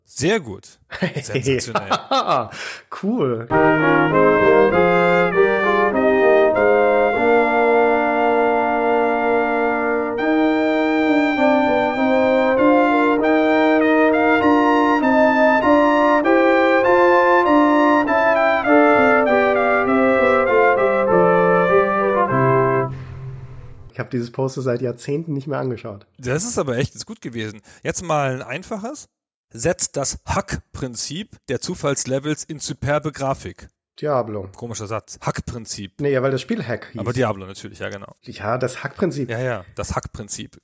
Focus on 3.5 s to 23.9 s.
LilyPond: <<
  \new Staff \with { instrumentName = "trumpet" } { \time 4/4 \tempo 4 = 99 ais'4 c''4 f''4 d''4 | dis''4 f''2.~ | f''2. g''4~ | g''2. f''4 |
g''4 dis''8 f''8 ais''4 a''4 | ais''4 g''4 a''4 ais''4 | a''8 g''8 f''4 g''8 f''8 e''4 | f''8 e''8 d''2 c''4 | }
  \new Staff \with { instrumentName = "horn" } { \time 4/4 g'8 f'8 dis'4 c''4 ais'8 gis'8 | g'4 c''4 ais'2~ | ais'1~ | ais'4 d''4 c''4. ais'8~ |
ais'2. dis''4 | d''4 c''2 d''4 | e''4 d''2 c''4~ | c''2~ c''8 b'8 g'4 | }
  \new Staff \with { instrumentName = "trombone" } { \time 4/4 dis'8 cis'8 c'8 ais8 gis'4 g'8 f'8 | dis'2 d'2~ | d'2. dis'4~ | dis'4 d'4 dis'4 f'4 |
dis'2 f'4 dis'4 | f'4 g'4 f'2 | e'4 a'4 g'2 | f'8 g'8 a'4 g'8. f'16 e'4 | }
  \new Staff \with { instrumentName = "tuba" } { \time 4/4 dis4 gis8 g8 f4 g4 | c'8 ais8 gis4 ais2~ | ais2. dis'4~ | dis'8 d'8 c'8 b8 c'4 d'4 |
dis'2 d'4 c'4 | d'4 e'4 f'4 d'4 | cis'4 d'8 c'8 b4 c'8 b8 | a8 g8 f4 g4 c4 | }
>>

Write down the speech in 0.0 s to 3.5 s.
Sehr gut. Sensationell. cool.